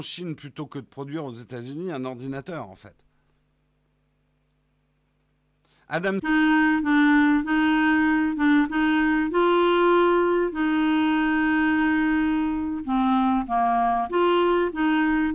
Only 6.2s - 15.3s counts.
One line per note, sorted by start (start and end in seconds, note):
6.23 6.82 D#4
6.82 7.43 D4
7.43 8.36 D#4
8.36 8.67 D4
8.69 9.30 D#4
9.30 10.52 F4
10.52 12.84 D#4
12.84 13.46 C4
13.47 14.08 A#3
14.09 14.71 F4
14.72 15.34 D#4